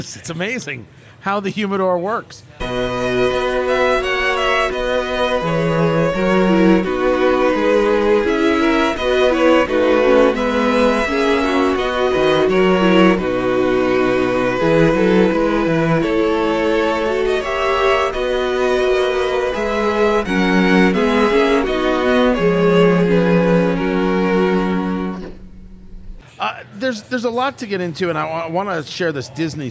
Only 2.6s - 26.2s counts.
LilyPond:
<<
  \new Staff \with { instrumentName = "violin" } { \time 4/4 \tempo 4 = 85 dis''4. e''8 fis''8 e''8 dis''4 | cis''2 b'2 | e''4 dis''8 cis''8 b'4 e''4~ | e''4 dis''4 cis''4 b'4~ |
b'2. cis''4~ | cis''8. dis''16 e''4 dis''2 | e''4 fis''4 e''4 dis''4 | cis''4 b'4 ais'2 | }
  \new Staff \with { instrumentName = "violin" } { \time 4/4 b'2 cis''4 b'4~ | b'4 ais'4 fis'4 gis'4~ | gis'8 ais'8 b'4 fis'4 b'4 | gis'8 fis'4 b'8 ais'4 fis'4~ |
fis'4 gis'8 a'8 b'4 a'4~ | a'4 cis''4 b'2~ | b'4 ais'4 gis'4 fis'4 | gis'2 fis'2 | }
  \new Staff \with { instrumentName = "viola" } { \time 4/4 fis'1 | gis'4 fis'8 e'8 dis'2 | e'4 fis'8 e'8 dis'8 cis'8 b4 | cis'4 fis'4. e'8 dis'4~ |
dis'4 e'2.~ | e'8 fis'8 g'4 fis'2 | gis'4 cis'4 b8 cis'8 dis'8 b8 | gis4 cis'2. | }
  \new Staff \with { instrumentName = "cello" } { \time 4/4 b,4 b4 ais4 b4 | e4 fis4 b4 gis4 | cis'4 b4 a4 gis4 | ais4 b8 dis8 fis4 b,4~ |
b,4 e8 fis8 gis8 e8 a4~ | a4 ais4 b4 ais4 | gis4 fis4 gis8 ais8 b4 | f2 fis2 | }
>>